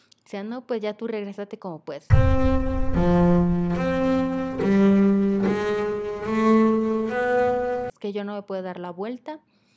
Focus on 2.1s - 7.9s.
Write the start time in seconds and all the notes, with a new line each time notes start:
2.12 C4
2.94 F3
3.76 C4
4.61 G3
5.45 G#3
6.26 A3
7.09 B3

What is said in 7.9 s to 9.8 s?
Es que yo no me puedo dar la vuelta